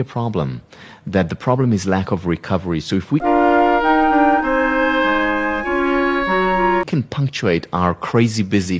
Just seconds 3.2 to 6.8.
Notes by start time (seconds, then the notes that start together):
3.20 D4 F4 A#4 F5
3.81 D#4 G5
4.10 D4
4.41 C4 C5 G#5
5.03 G#3
5.62 C#4 F4 C#5
6.26 F#3 F#4 A#5
6.55 F4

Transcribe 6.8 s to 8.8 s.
can punctuate our crazy busy